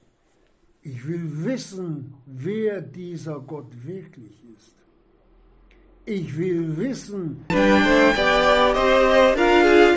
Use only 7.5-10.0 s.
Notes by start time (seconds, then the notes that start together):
7.50 G3 D4 B4 G5
7.83 A3 C5
8.15 B3 G4 D5
8.73 C4 C5 D#5
9.33 D4 F4 A#4 F5
9.63 G#4